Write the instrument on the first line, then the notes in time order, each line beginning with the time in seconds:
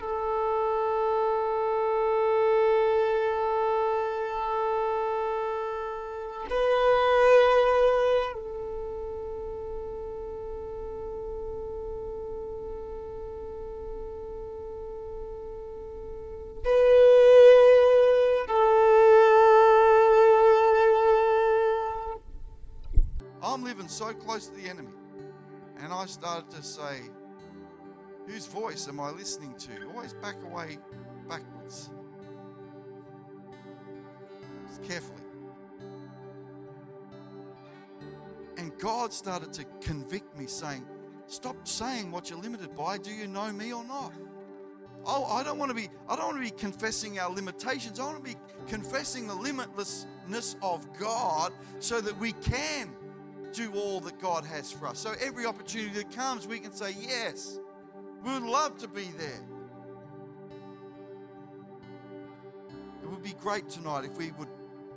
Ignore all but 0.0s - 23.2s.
violin
0.00 A4
6.50 B4
8.32 A4
16.64 B4
18.47 A4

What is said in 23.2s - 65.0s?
I'm living so close to the enemy. And I started to say, Whose voice am I listening to? Always back away backwards. carefully. And God started to convict me, saying, Stop saying what you're limited by. Do you know me or not? Oh, I don't want to be, I don't want to be confessing our limitations. I want to be confessing the limitlessness of God so that we can do all that God has for us. So every opportunity that comes, we can say, Yes, we would love to be there. It would be great tonight if we would